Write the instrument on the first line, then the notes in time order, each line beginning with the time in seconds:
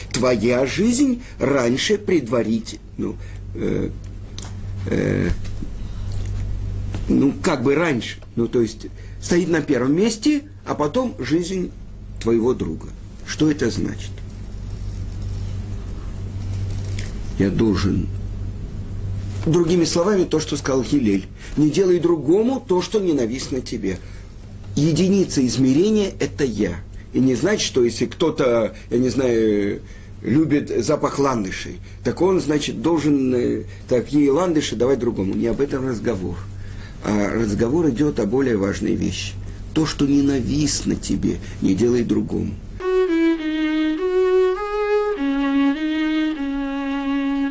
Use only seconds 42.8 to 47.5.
viola
42.80 F#4
43.08 E4
43.38 D#4
43.97 F#4
44.55 G#4
45.17 C#4
45.74 D#4
46.36 C#4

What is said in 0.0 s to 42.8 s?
Твоя жизнь раньше предварить, ну, э, э, ну, как бы раньше, ну, то есть стоит на первом месте, а потом жизнь твоего друга. Что это значит? Я должен Другими словами, то, что сказал Хилель. Не делай другому то, что ненавистно тебе единица измерения– это я. И не значит, что если кто-то, я не знаю, любит запах ландышей, так он, значит, должен э, такие ландыши давать другому. Не об этом разговор. А разговор идет о более важной вещи. То, что ненавистно тебе, не делай другому.